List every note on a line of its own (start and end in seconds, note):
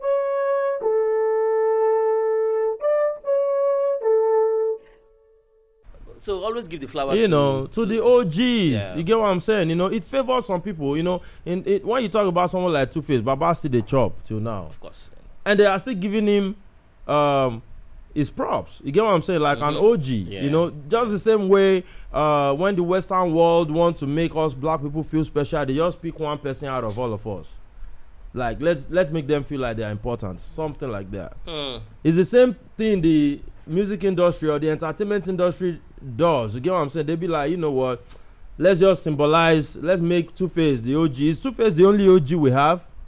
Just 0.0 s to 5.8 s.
0.00 0.80 C#5
0.81 2.80 A4
2.80 3.20 D5
3.23 4.01 C#5
4.01 4.81 A4